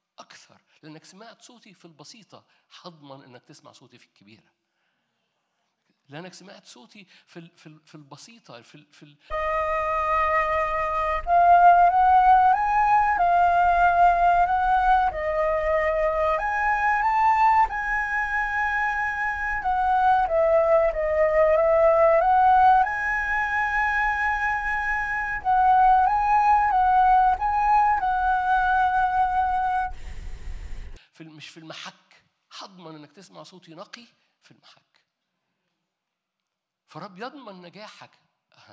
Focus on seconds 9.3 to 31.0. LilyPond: \new Staff \with { instrumentName = "flute" } { \time 4/4 \tempo 4 = 93 dis''2. f''4 | fis''4 gis''4 f''2 | fis''4 dis''2 gis''4 | a''4 gis''2. |
fis''4 e''4 dis''4 e''4 | fis''4 gis''2.~ | gis''4 fis''4 gis''4 fis''4 | gis''4 fis''2. | }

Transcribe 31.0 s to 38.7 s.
في مش في المحك. هضمن إنك تسمع صوتي نقي في المحك. فرب يضمن نجاحك.